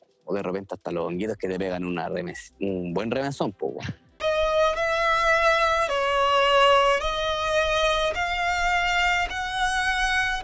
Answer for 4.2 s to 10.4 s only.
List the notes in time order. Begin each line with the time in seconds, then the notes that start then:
4.20 D#5
4.76 E5
5.88 C#5
7.00 D#5
8.15 F5
9.29 F#5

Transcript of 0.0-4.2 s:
o de repente hasta los honguitos que te pegan una remes- un buen remesón, pues.